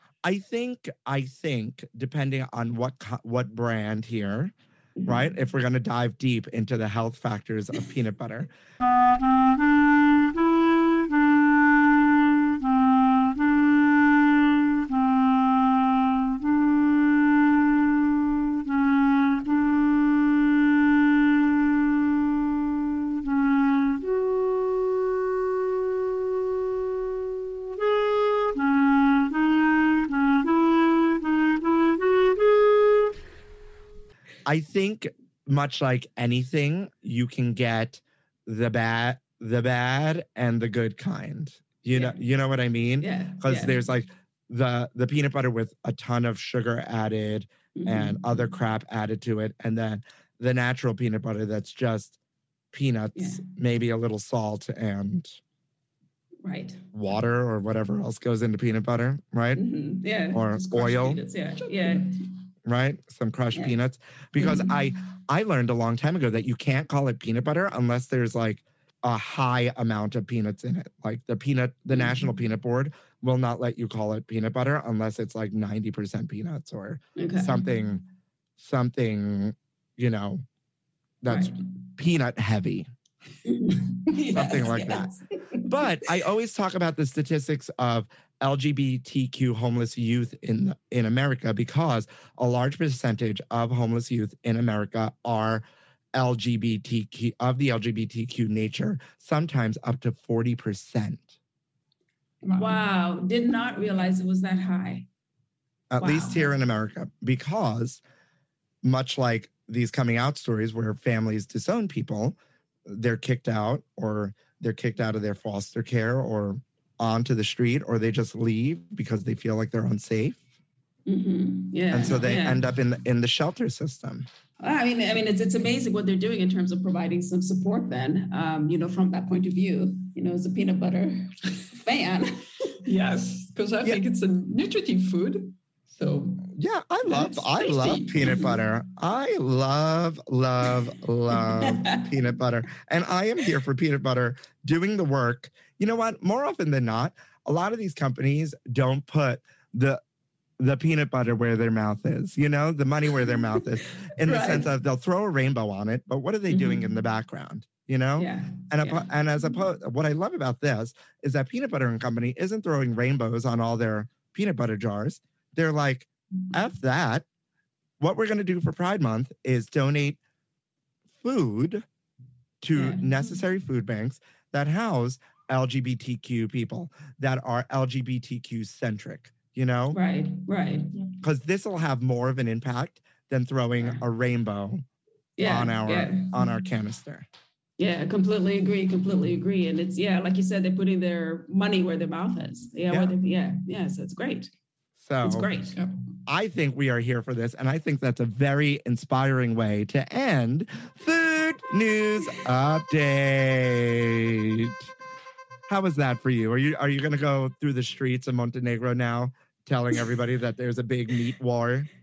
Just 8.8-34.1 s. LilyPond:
\new Staff \with { instrumentName = "clarinet" } { \time 4/4 \tempo 4 = 79 b8 c'8 d'4 e'4 d'4~ | d'4 c'4 d'2 | c'2 d'2~ | d'4 cis'4 d'2~ |
d'2. cis'4 | fis'1~ | fis'4 gis'4 cis'4 dis'4 | cis'8 e'4 dis'8 e'8 fis'8 gis'4 | }